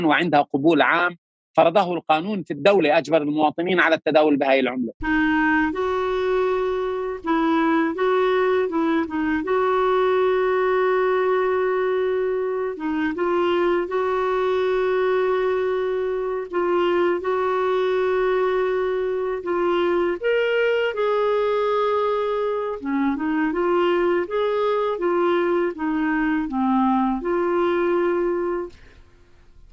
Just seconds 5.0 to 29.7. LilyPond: \new Staff \with { instrumentName = "clarinet" } { \time 4/4 \tempo 4 = 81 dis'4 fis'2 e'4 | fis'4 e'8 dis'8 fis'2~ | fis'2~ fis'8 dis'8 f'4 | fis'2.~ fis'8 f'8~ |
f'8 fis'2. f'8~ | f'8 ais'4 gis'2~ gis'8 | cis'8 dis'8 f'4 gis'4 f'4 | dis'4 c'4 f'2 | }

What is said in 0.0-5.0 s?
وعندها قبول عام فرضه القانون في الدولة أجبر المواطنين على التداول بهذه العملة.